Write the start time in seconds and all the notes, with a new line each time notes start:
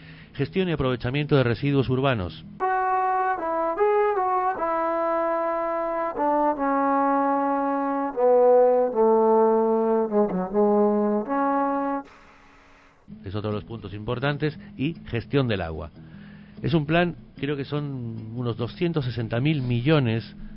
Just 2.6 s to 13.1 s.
2.60 F#4
3.38 E4
3.76 G#4
4.15 F#4
4.57 E4
6.16 D4
6.55 C#4
8.13 B3
8.92 A3
10.09 G#3
10.30 F#3
10.50 G#3
11.25 C#4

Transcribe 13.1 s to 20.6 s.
es otro de los puntos importantes y gestión del agua. Es un plan creo que son unos 260 mil millones